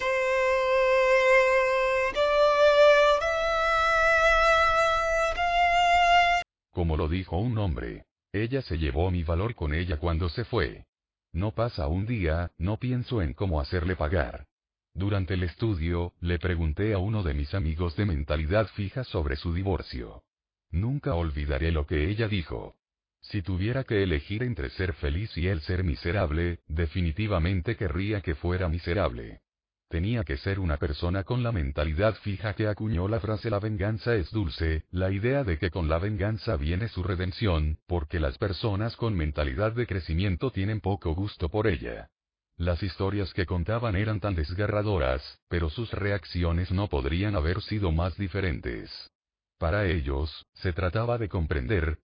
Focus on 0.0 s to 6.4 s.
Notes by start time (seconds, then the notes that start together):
0.00 C5
2.15 D5
3.20 E5
5.36 F5